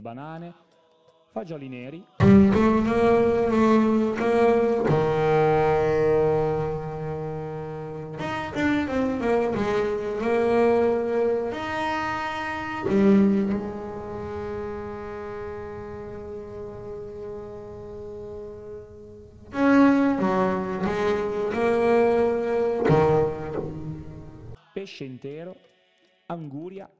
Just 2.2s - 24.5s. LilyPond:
\new Staff \with { instrumentName = "double bass" } { \time 4/4 \tempo 4 = 90 g8 a8 ais4 a4 ais4 | dis1~ | dis4 dis'8 d'8 c'8 ais8 gis4 | ais2 dis'2 |
g4 gis2.~ | gis1~ | gis2 cis'4 fis4 | gis4 ais2 dis4 | }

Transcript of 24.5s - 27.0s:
pesce intero, anguria,